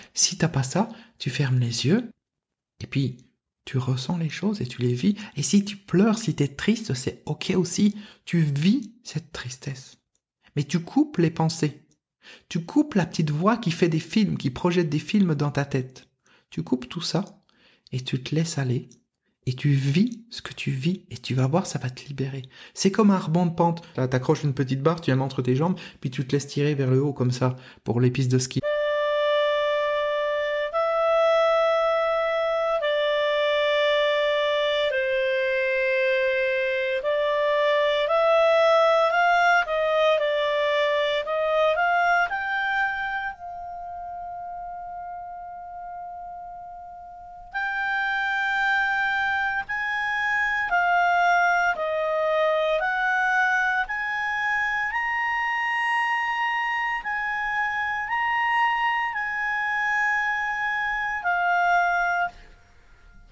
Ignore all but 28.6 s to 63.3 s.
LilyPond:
\new Staff \with { instrumentName = "clarinet" } { \time 4/4 \tempo 4 = 57 d''2 e''2 | d''2 c''2 | d''4 e''4 f''8 dis''8 d''4 | dis''8 f''8 g''4 f''2~ |
f''2 g''2 | gis''4 f''4 dis''4 fis''4 | gis''4 ais''2 gis''4 | ais''4 gis''2 f''4 | }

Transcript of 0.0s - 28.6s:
Si t'as pas ça, tu fermes les yeux, et puis tu ressens les choses et tu les vis. Et si tu pleures, si tu es triste, c'est ok aussi. Tu vis cette tristesse. Mais tu coupes les pensées. Tu coupes la petite voix qui fait des films, qui projette des films dans ta tête. Tu coupes tout ça et tu te laisses aller et tu vis ce que tu vis et tu vas voir, ça va te libérer. C'est comme un rebond de pente. Là, t'accroches une petite barre, tu la mets entre tes jambes, puis tu te laisses tirer vers le haut comme ça pour les pistes de ski.